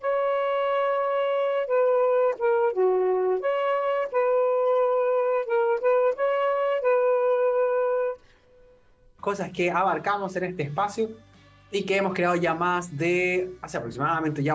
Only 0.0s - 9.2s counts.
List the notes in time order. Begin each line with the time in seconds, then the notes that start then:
0.00 C#5
1.66 B4
2.38 A#4
2.72 F#4
3.40 C#5
4.11 B4
5.45 A#4
5.80 B4
6.15 C#5
6.81 B4